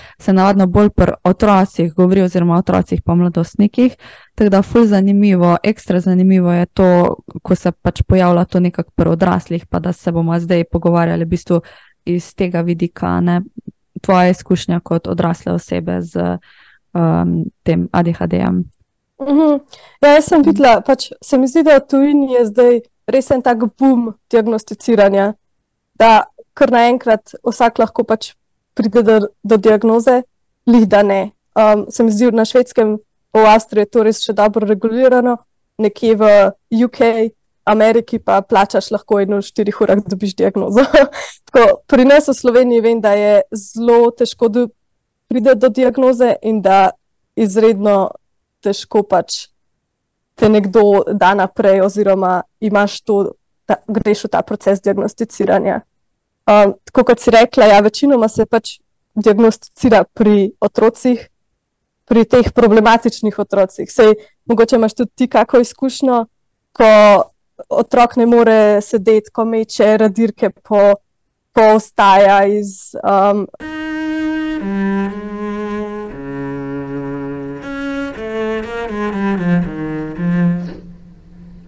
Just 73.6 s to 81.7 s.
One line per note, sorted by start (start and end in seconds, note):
73.60 74.60 D#4
74.60 75.10 G3
75.10 76.10 G#3
76.11 77.62 C#3
77.62 78.13 C#4
78.16 78.63 A3
78.63 78.88 A#3
78.88 79.13 G#3
79.13 79.38 G3
79.38 79.63 F3
79.65 80.15 D#3
80.17 80.67 F3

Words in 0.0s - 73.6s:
se navadno bolj pri otrocih govori, oziroma otrocih pa mladostnikih. Tako da, ful zanimivo, ekstra zanimivo je to, ko se pač pojavlja to nekako pri odraslih, pa da se bomo zdaj pogovarjali v bistvu iz tega vidika, ne tvoja izkušnja kot odrasle osebe z um, tem ADHD-jem. Mhm. Ja, jaz sem videla, pač se mi zdi, da tujini je zdaj res en tak boom diagnosticiranja, da kar naenkrat vsak lahko pač pride do, do diagnoze, lih da ne. Um, se mi zdi, na švedskem, v Avstriji je to res še dobro regulirano, nekje v UK, Ameriki pa plačaš lahko in v štirih urah dobiš diagnozo. Tako, pri nas v Sloveniji vem, da je zelo težko priti do diagnoze in da izredno težko pač te nekdo da naprej, oziroma imaš to, da greš v ta proces diagnosticiranja. Um, tako kot si rekla, ja, večinoma se pač diagnosticira pri otrocih, pri teh problematičnih otrocih. Sej, mogoče imaš tudi ti kako izkušnjo, ko otrok ne more sedeti, ko meče radirke po. Ko ostaja iz, um,